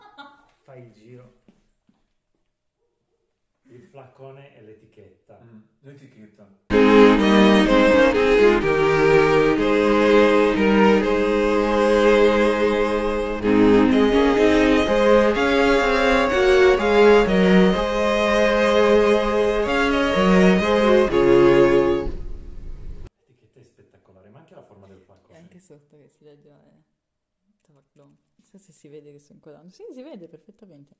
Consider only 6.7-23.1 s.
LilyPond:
<<
  \new Staff \with { instrumentName = "violin" } { \time 4/4 \tempo 4 = 125 gis'4 dis''4 c''4 gis'4 | ais'2 c''2 | ais'4 c''2.~ | c''2 gis'4 dis''4~ |
dis''2 f''2 | fis''4 f''4 dis''2~ | dis''2. f''8 dis''8~ | dis''2 cis''2 | }
  \new Staff \with { instrumentName = "violin" } { \time 4/4 dis'2.~ dis'8 f'8 | g'2 gis'2 | ais'4 gis'2.~ | gis'2 dis'4 gis'4~ |
gis'4 c''4 cis''2~ | cis''2. c''4~ | c''2. cis''4~ | cis''4 c''4 gis'2 | }
  \new Staff \with { instrumentName = "viola" } { \time 4/4 c'4 ais4 c'8 cis'8 dis'4~ | dis'1~ | dis'1~ | dis'2 c'4. cis'8 |
dis'4 gis'2. | fis'4 gis'4 ais'4 gis'4~ | gis'1 | ais'4 gis'8 fis'8 f'2 | }
  \new Staff \with { instrumentName = "cello" } { \time 4/4 gis4 g4 gis8 ais8 c'8 gis8 | dis2 gis2 | g4 gis2.~ | gis2 gis,4 gis8 ais8 |
c'4 gis4 cis'4 c'4 | ais4 gis4 fis4 gis4~ | gis2. cis'4 | fis4 gis4 cis2 | }
>>